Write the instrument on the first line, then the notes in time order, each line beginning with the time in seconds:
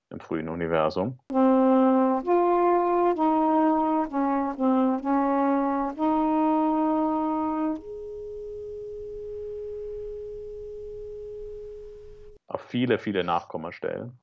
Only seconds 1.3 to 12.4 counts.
saxophone
1.30 C4
2.23 F4
3.14 D#4
4.07 C#4
4.55 C4
5.00 C#4
5.94 D#4
7.77 G#4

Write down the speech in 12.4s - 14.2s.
auf viele, viele Nachkommastellen.